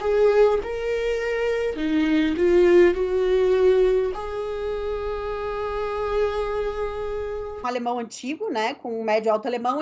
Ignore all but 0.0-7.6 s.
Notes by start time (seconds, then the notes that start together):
0.00 G#4
0.63 A#4
1.75 D#4
2.36 F4
2.94 F#4
4.13 G#4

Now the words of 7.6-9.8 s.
alemão antigo, né? Com médio alto alemão